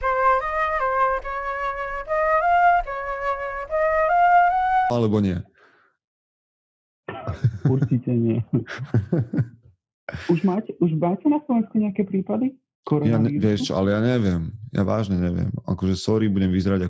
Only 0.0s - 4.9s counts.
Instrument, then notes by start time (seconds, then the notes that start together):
flute
0.01 C5
0.40 D#5
0.79 C5
1.23 C#5
2.06 D#5
2.41 F5
2.85 C#5
3.69 D#5
4.08 F5
4.49 F#5